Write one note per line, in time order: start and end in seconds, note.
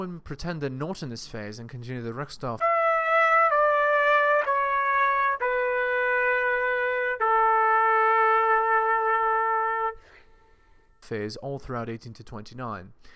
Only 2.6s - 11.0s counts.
2.60 3.50 E5
3.50 4.43 D5
4.45 5.37 C#5
5.40 7.19 B4
7.19 9.96 A4